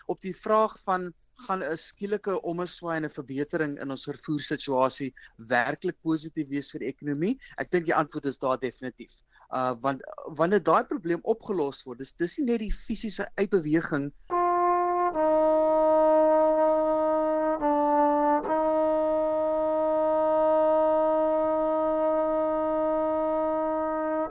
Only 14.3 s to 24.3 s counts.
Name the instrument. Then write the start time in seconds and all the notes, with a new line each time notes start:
trombone
14.30 F4
15.13 D#4
17.59 D4
18.47 D#4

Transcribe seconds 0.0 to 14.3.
Op die vraag van gaan 'n skielike omeswaai en 'n verbetering in ons vervoersituasie werklik positief wees vir die ekonomie? Ek dink die antwoord is daar definitief. Uh want wanneer daai probleem opgelos word, dis dis nie net die fisiese uitbeweging